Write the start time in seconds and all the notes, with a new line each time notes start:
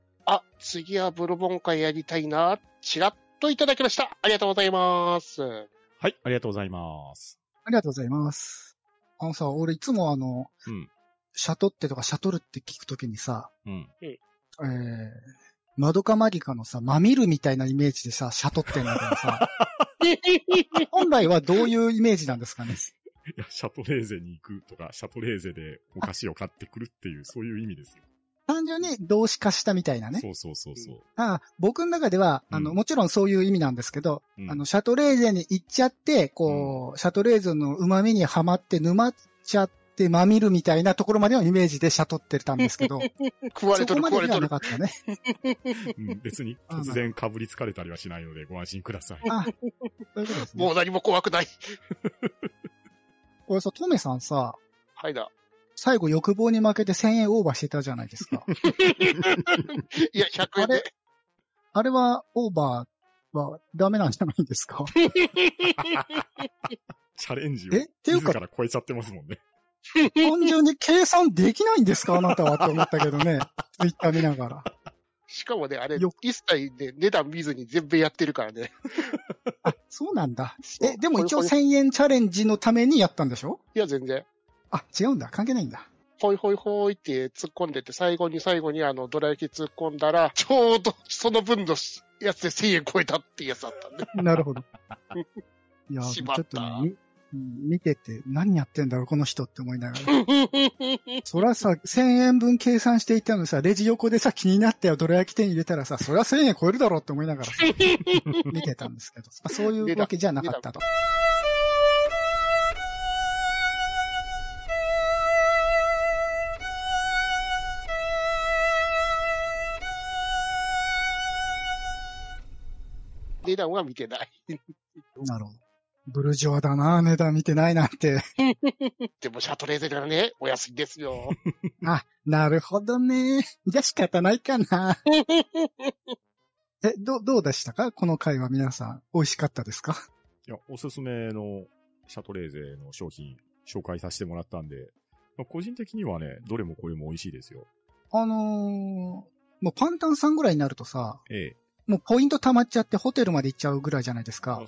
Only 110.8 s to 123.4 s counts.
110.80 E5
111.42 D5
112.10 E5
112.75 F#5
114.68 E5
116.59 F#5
117.87 E5
119.80 F#5